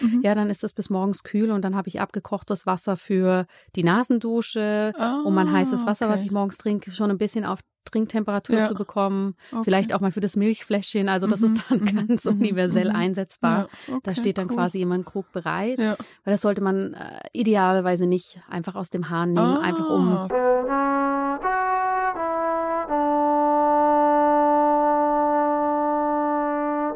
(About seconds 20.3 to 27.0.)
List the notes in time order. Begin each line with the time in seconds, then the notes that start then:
20.30 B3
20.66 C#4
21.42 F#4
22.15 E4
22.88 D4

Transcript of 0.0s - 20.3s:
Mhm. Ja, dann ist das bis morgens kühl und dann habe ich abgekochtes Wasser für die Nasendusche, Ah, um mein heißes Wasser, was okay. ich morgens trinke, schon ein bisschen auf Trinktemperatur Ja. zu bekommen. Okay. Vielleicht auch mal für das Milchfläschchen. Also das Mhm, ist dann mhm, ganz mhm, universell mhm. einsetzbar. Ja, okay, da steht dann cool. quasi immer ein Krug bereit. Ja. Weil das sollte man äh, idealerweise nicht einfach aus dem Hahn nehmen, ah, einfach um